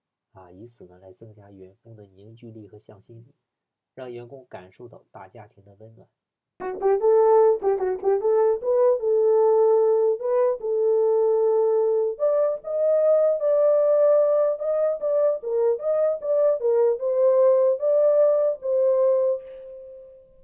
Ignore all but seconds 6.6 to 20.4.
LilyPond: \new Staff \with { instrumentName = "horn" } { \time 4/4 \tempo 4 = 150 fis'8 g'8 a'4. g'8 fis'8 g'8 | a'4 b'4 a'2~ | a'4 b'4 a'2~ | a'2 d''4 dis''4~ |
dis''4 d''2. | dis''4 d''4 ais'4 dis''4 | d''4 ais'4 c''2 | d''2 c''2 | }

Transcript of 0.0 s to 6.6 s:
啊，以此呢来增加员工的凝聚力和向心力，让员工感受到大家庭的温暖。